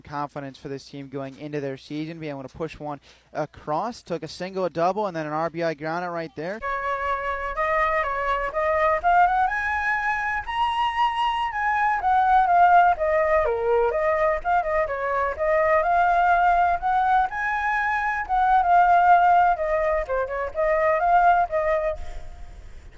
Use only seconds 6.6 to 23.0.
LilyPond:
\new Staff \with { instrumentName = "flute" } { \time 4/4 \tempo 4 = 125 cis''2 dis''4 cis''4 | dis''4 f''8 fis''8 gis''2 | ais''2~ ais''16 gis''4 fis''8.~ | fis''16 f''4 dis''4 ais'4 dis''8.~ |
dis''16 f''8 dis''8 cis''4 dis''4 f''8.~ | f''4~ f''16 fis''4 gis''4.~ gis''16~ | gis''16 fis''8. f''2 dis''4 | c''8 cis''8 dis''4 f''4 dis''4 | }